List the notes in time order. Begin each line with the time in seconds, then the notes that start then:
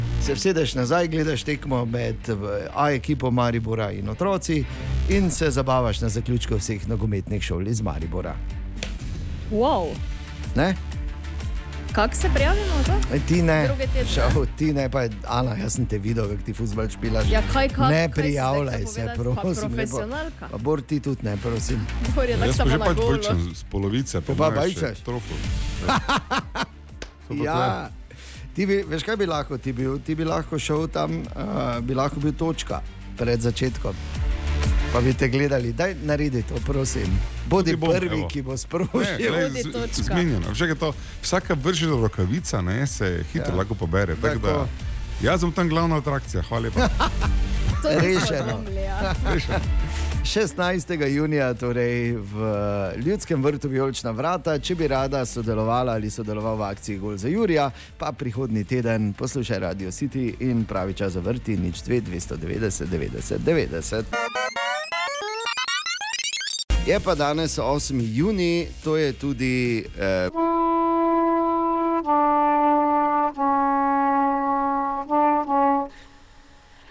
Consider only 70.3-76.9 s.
70.30 E4
72.02 D4
73.32 C#4
75.06 D4
75.44 C#4